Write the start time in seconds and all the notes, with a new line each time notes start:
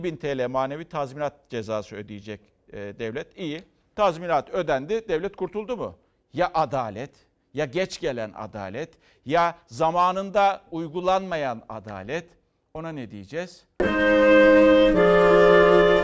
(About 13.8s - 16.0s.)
13.80 G#3 D#4 C5
14.93 F3 F4 G#4 D5